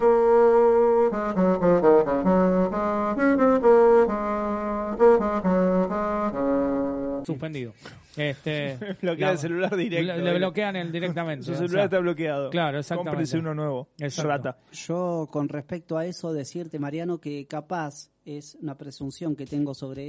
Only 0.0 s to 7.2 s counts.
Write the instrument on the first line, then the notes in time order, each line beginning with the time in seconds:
bassoon
0.00 A#3
1.11 G#3
1.35 F#3
1.60 F3
1.81 D#3
2.04 C#3
2.24 F#3
2.70 G#3
3.16 C#4
3.37 C4
3.62 A#3
4.06 G#3
4.98 A#3
5.18 G#3
5.43 F#3
5.88 G#3
6.31 C#3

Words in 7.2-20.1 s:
suspendido. Este, Bloquea la- el celular directo. Le, le bloquean el directamente. Su o celular sea, está bloqueado. Claro, exactamente. Cómprense uno nuevo. Exacto. Rata. Yo con respecto a eso decirte Mariano que capaz es una presunción que tengo sobre